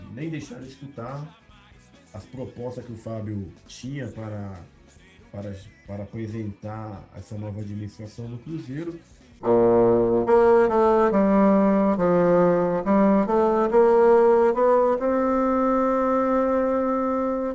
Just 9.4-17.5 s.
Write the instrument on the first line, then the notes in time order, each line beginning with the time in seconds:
bassoon
9.43 A#2
10.26 A#3
10.68 A3
11.11 G3
11.97 F3
12.84 G3
13.26 A3
13.71 A#3
14.54 B3
14.99 C4